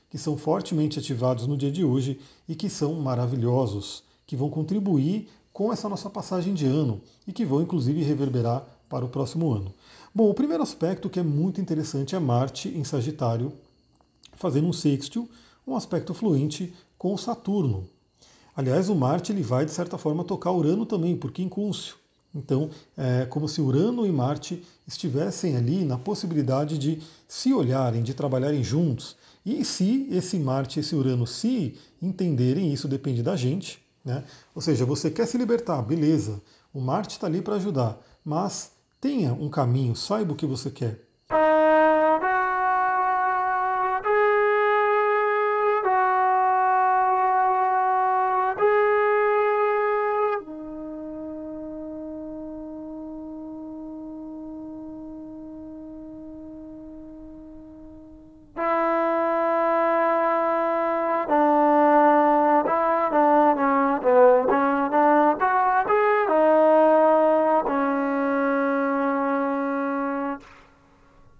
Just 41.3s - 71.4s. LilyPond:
\new Staff \with { instrumentName = "trombone" } { \time 4/4 \tempo 4 = 66 dis'4 fis'2 gis'4~ | gis'4 fis'2. | gis'2 dis'2~ | dis'1~ |
dis'2. e'4~ | e'2 d'4. e'8 | d'8 cis'8 b8 cis'8 d'8 fis'8 gis'8 dis'8~ | dis'4 cis'2. | }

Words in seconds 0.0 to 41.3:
que são fortemente ativados no dia de hoje e que são maravilhosos, que vão contribuir com essa nossa passagem de ano e que vão inclusive reverberar para o próximo ano. Bom, o primeiro aspecto que é muito interessante é Marte em Sagitário, fazendo um sextil, um aspecto fluente com Saturno. Aliás, o Marte ele vai de certa forma tocar Urano também, por quincúncio. Então, é como se Urano e Marte estivessem ali na possibilidade de se olharem, de trabalharem juntos, e se esse Marte esse Urano se entenderem, isso depende da gente, né? Ou seja, você quer se libertar, beleza, o Marte está ali para ajudar, mas tenha um caminho, saiba o que você quer.